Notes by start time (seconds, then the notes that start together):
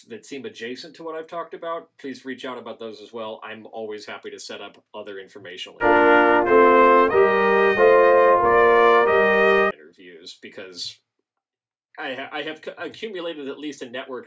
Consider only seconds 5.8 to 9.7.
5.80 A#3 D4 F4 A#4
6.45 A3 C4 C5
7.09 G3 G4 A#4 D#5
7.75 A3 F4 C5
8.39 A#3 A#4 D5
9.05 G3 G4 D#5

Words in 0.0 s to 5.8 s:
that seem adjacent to what I've talked about, please reach out about those as well. I'm always happy to set up other informational